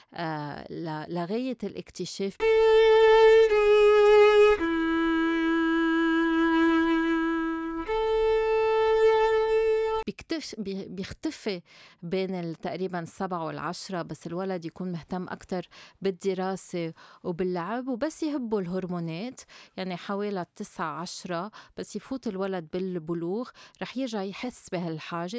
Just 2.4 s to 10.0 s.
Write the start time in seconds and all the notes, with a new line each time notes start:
2.40 A4
3.49 G#4
4.58 E4
7.86 A4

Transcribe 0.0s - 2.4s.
آه لغاية الاكتشاف.